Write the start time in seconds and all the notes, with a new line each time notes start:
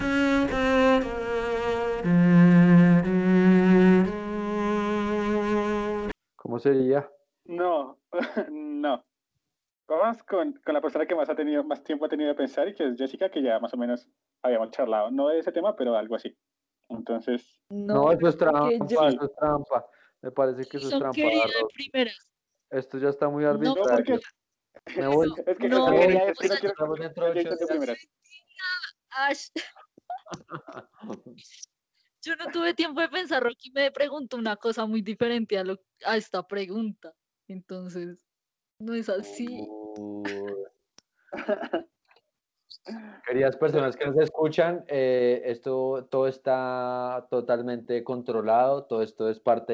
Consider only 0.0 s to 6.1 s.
0.00 C#4
0.51 C4
1.02 A#3
2.03 F3
3.03 F#3
4.05 G#3